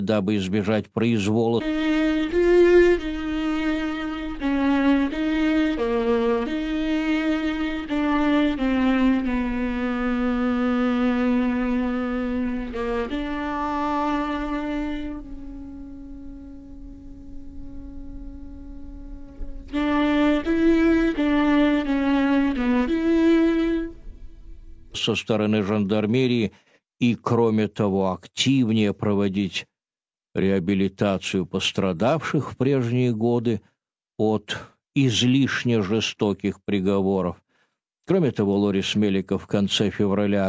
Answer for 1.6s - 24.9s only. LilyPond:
\new Staff \with { instrumentName = "viola" } { \time 4/4 \tempo 4 = 86 dis'4 f'4 dis'2 | cis'4 dis'4 ais4 dis'4~ | dis'4 d'4 c'4 b4~ | b1 |
ais8 d'2. cis'8~ | cis'1~ | cis'2 d'4 e'4 | d'4 cis'4 b8 e'4. | }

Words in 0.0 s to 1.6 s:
дабы избежать произвола